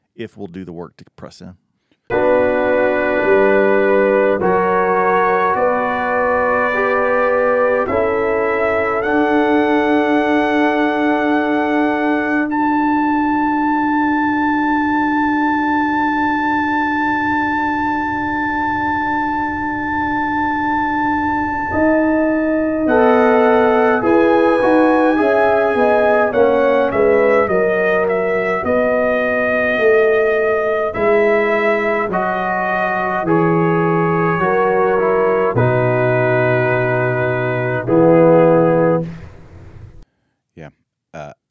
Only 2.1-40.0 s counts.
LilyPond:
<<
  \new Staff \with { instrumentName = "trumpet" } { \time 4/4 \tempo 4 = 52 b'2 cis''4 d''4~ | d''4 e''4 fis''2~ | fis''4 a''2.~ | a''1~ |
a''2 fis''4 gis''4~ | gis''4 fis''8 e''8 dis''8 e''8 dis''4~ | dis''4 e''4 dis''4 cis''4~ | cis''4 b'2 gis'4 | }
  \new Staff \with { instrumentName = "horn" } { \time 4/4 fis'4 b'4 ais'4 b'4~ | b'4 a'2.~ | a'4 d''2.~ | d''1~ |
d''4 dis''2 b'4 | e''8 dis''8 cis''8 b'8 ais'4 b'4~ | b'1 | ais'4 fis'2 e'4 | }
  \new Staff \with { instrumentName = "trombone" } { \time 4/4 d'2 fis'2 | g'4 e'4 d'2~ | d'4 fis'2.~ | fis'1~ |
fis'2 a'4 gis'8 fis'8 | gis'4 cis'4 fis'2~ | fis'4 e'4 fis'4 gis'4 | fis'8 e'8 dis'2 b4 | }
  \new Staff \with { instrumentName = "tuba" } { \time 4/4 b4 g4 fis4 b4~ | b4 cis'4 d'2~ | d'1~ | d'1~ |
d'4 dis'4 b4 e'8 dis'8 | cis'8 b8 ais8 gis8 fis4 b4 | a4 gis4 fis4 e4 | fis4 b,2 e4 | }
>>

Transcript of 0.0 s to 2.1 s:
if we'll do the work to press in.